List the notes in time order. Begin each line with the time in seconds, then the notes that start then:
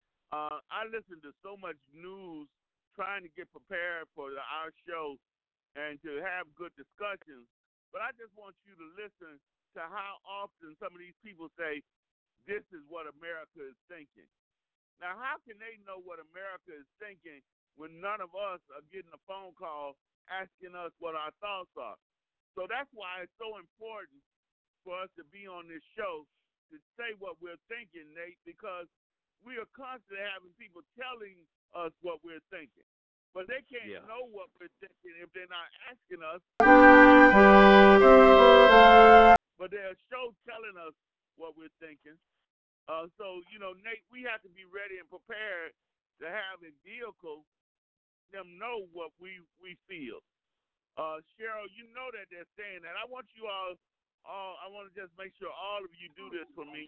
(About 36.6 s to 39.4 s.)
36.60 B3 D4 G4 G5
37.29 G3 G4 B4
38.00 C4 C5 E5
38.36 B3
38.68 A3 A4 F5